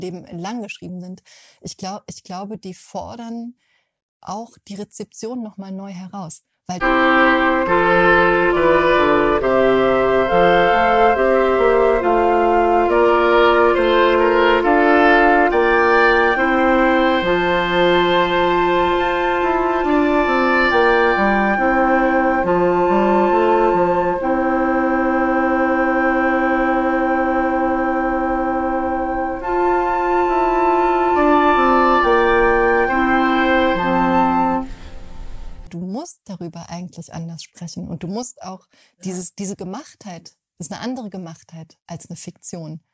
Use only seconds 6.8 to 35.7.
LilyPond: <<
  \new Staff \with { instrumentName = "flute" } { \time 4/4 \tempo 4 = 69 c''2 d''4 e''4 | f''4 e''4 f''4 d''4 | c''4 f''4 g''2 | a''1 |
g''2 a''2 | g''1~ | g''2 a''2~ | a''4 g''2 a''4 | }
  \new Staff \with { instrumentName = "oboe" } { \time 4/4 g'4 a'4 b'4 c''4~ | c''2. ais'4 | c''8 ais'8 a'4 d''4 c''4~ | c''2. d''4~ |
d''4 c''2.~ | c''1~ | c''1 | d''2 c''2 | }
  \new Staff \with { instrumentName = "clarinet" } { \time 4/4 e'4 f'2 g'4 | a'4 g'4 f'2~ | f'2. e'4 | f'1~ |
f'4 e'4 f'2 | e'1~ | e'2 f'2~ | f'2 e'4 c'4 | }
  \new Staff \with { instrumentName = "bassoon" } { \time 4/4 c'4 f4 e8 d8 c4 | f8 a8 c'8 ais8 a4 ais4 | a4 d'4 ais4 c'4 | f2 f'8 e'8 d'8 c'8 |
ais8 g8 c'4 f8 g8 a8 f8 | c'1~ | c'2 f'4 e'4 | d'8 c'8 ais4 c'4 f4 | }
>>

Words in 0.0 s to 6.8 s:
Leben entlang geschrieben sind. Ich glaube, ich glaube, die fordern auch die Rezeption nochmal neu heraus weil